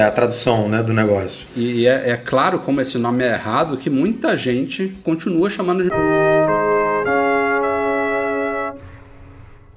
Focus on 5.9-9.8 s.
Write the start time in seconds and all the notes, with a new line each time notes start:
5.90 D#3 D#4 G4 D#5
6.45 G#3 G#4 C5
7.04 C#4 F5
7.62 E5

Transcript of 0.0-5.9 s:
a tradução né, do negócio. E é, é claro, como esse nome é errado, que muita gente continua chamando de